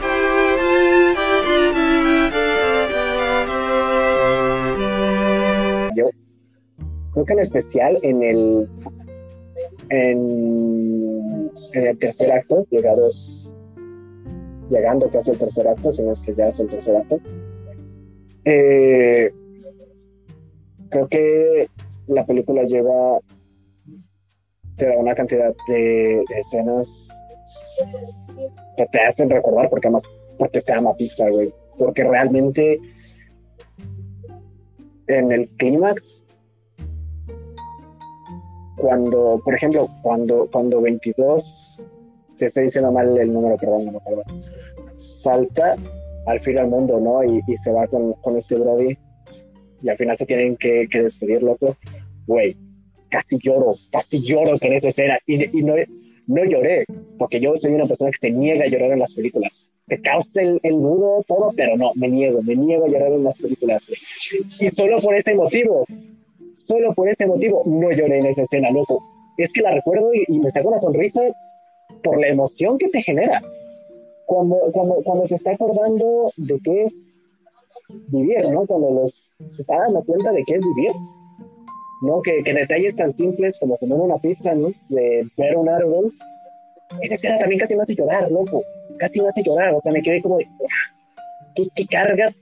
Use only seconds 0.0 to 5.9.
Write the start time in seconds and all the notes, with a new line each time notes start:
0.00 E4 G4 C5 G5
0.56 F4 A5
1.13 E4 G4 D5 G5
1.45 D4 F4 C6
1.57 A#5
1.72 C#4 E4 E5 A5
2.03 G5
2.30 D4 A4 D5 F5
2.60 C4
2.86 B3 G4 G5
3.18 F5
3.46 C4 C5 E5
4.16 C3
4.75 G3 B4 D5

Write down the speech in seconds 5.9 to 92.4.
vio. Creo que en especial en el en, en el tercer acto, llegados llegando casi al tercer acto, si no es que ya es el tercer acto. Eh, creo que la película lleva te da una cantidad de, escenas que te hacen recordar, porque además porque se llama Pixar, güey. Porque realmente en el clímax, cuando, por ejemplo, cuando, cuando 22, se está diciendo mal el número, perdón, no me acuerdo, salta al fin al mundo, ¿no? Y, y se va con, con, este Brody y al final se tienen que, que despedir, loco. Güey, casi lloro, casi lloro con esa escena. Y, y no, no lloré, porque yo soy una persona que se niega a llorar en las películas. Te causa el, el nudo, todo, pero no, me niego, me niego a llorar en las películas. Y solo por ese motivo, solo por ese motivo, no lloré en esa escena, loco. Es que la recuerdo y, y me saco una sonrisa por la emoción que te genera. Cuando, cuando, cuando se está acordando de qué es vivir, ¿no? Cuando los, se está dando cuenta de qué es vivir ¿no? Que, que, detalles tan simples como comer una pizza, ¿no? De ver un árbol. Esa escena también casi me hace llorar, loco. Casi me hace llorar. O sea, me quedé como de, ¿qué, qué carga